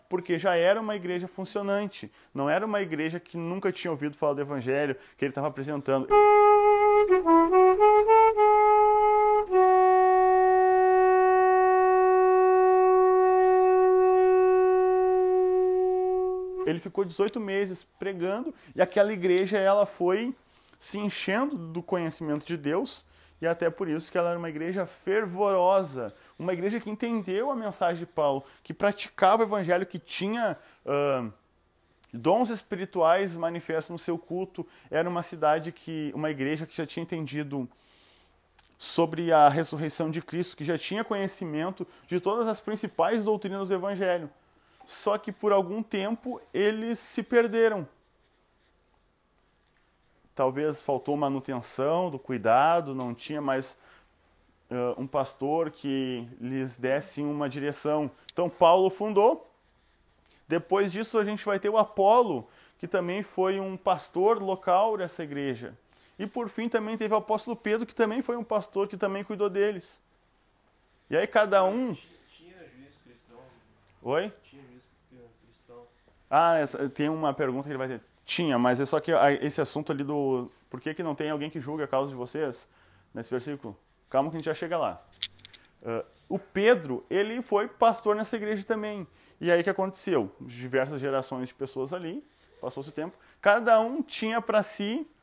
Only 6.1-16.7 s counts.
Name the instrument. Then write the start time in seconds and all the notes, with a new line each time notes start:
saxophone
6.10 G#4
7.07 F#4
7.22 E4
7.48 F#4
7.76 G#4
8.04 A4
8.32 G#4
9.46 F#4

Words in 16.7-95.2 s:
Ele ficou 18 meses pregando e aquela igreja ela foi se enchendo do conhecimento de Deus e até por isso que ela era uma igreja fervorosa, uma igreja que entendeu a mensagem de Paulo, que praticava o evangelho, que tinha. Uh, dons espirituais manifestos no seu culto. Era uma cidade que, uma igreja que já tinha entendido sobre a ressurreição de Cristo, que já tinha conhecimento de todas as principais doutrinas do Evangelho. Só que por algum tempo eles se perderam. Talvez faltou manutenção do cuidado, não tinha mais uh, um pastor que lhes desse uma direção. Então Paulo fundou depois disso, a gente vai ter o Apolo, que também foi um pastor local dessa igreja. E por fim, também teve o apóstolo Pedro, que também foi um pastor que também cuidou deles. E aí, cada um. Tinha juiz cristão. Oi? Tinha juiz cristão. Ah, essa, tem uma pergunta que ele vai ter. Tinha, mas é só que esse assunto ali do. Por que, que não tem alguém que julga a causa de vocês? Nesse versículo? Calma que a gente já chega lá. Uh, o Pedro, ele foi pastor nessa igreja também. E aí o que aconteceu? Diversas gerações de pessoas ali, passou-se o tempo, cada um tinha para si